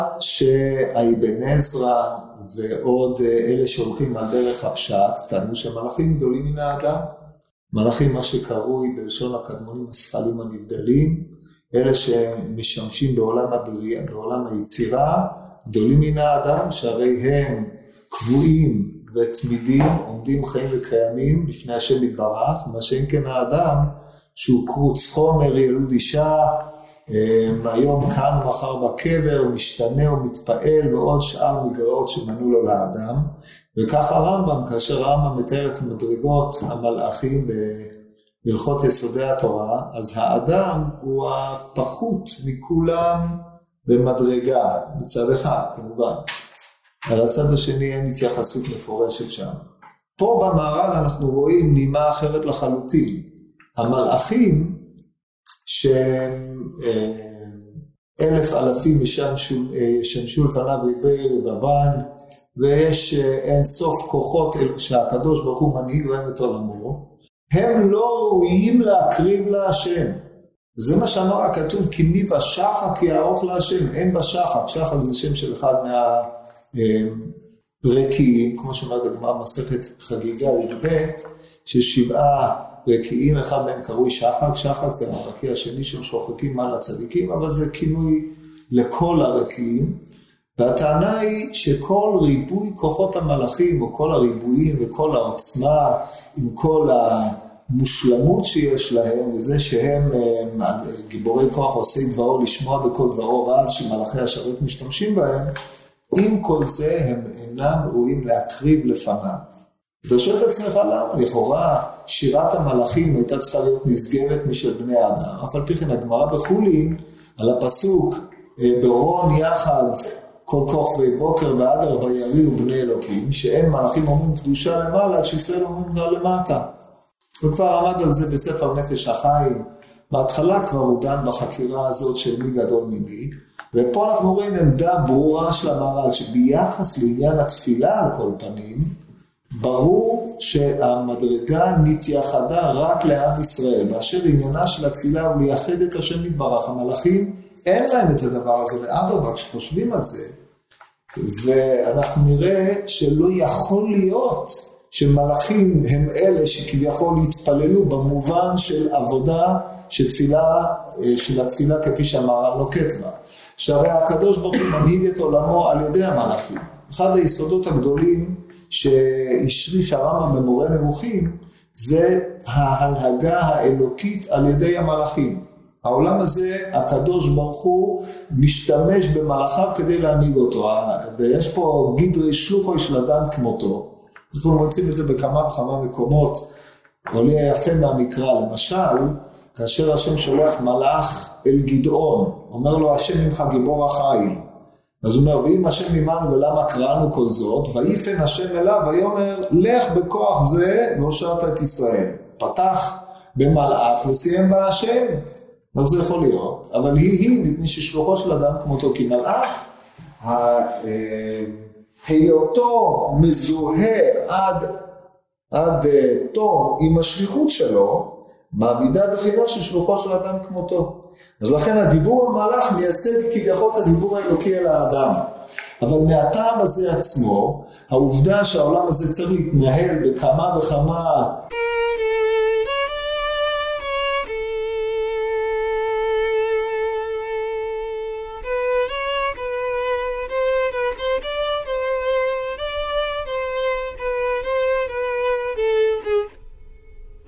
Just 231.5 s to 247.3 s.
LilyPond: \new Staff \with { instrumentName = "violin" } { \time 4/4 \tempo 4 = 130 ais'4 a'4. cis''8 d''4~ | d''4 cis''4 a'2~ | a'1~ | a'2. b'4 |
cis''4 b'2 c''4 | b'8 c''8 d''4 c''2 | d''4. c''4. b'4 | c''4 b'4. a'4 gis'8 | }